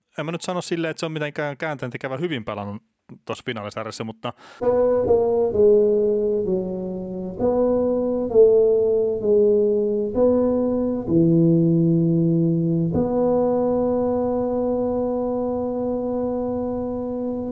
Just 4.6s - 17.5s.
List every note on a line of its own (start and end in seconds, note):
4.61 5.06 B3
5.06 5.52 A#3
5.52 6.45 G#3
6.45 7.37 F#3
7.39 8.29 B3
8.29 9.21 A3
9.21 10.13 G#3
10.14 11.06 B3
11.07 12.92 E3
12.94 17.51 B3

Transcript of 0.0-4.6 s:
en mä nyt sano silleen, että se on mitenkään käänteen tekevä hyvin pelannut tuossa finaalisarjassa, mutta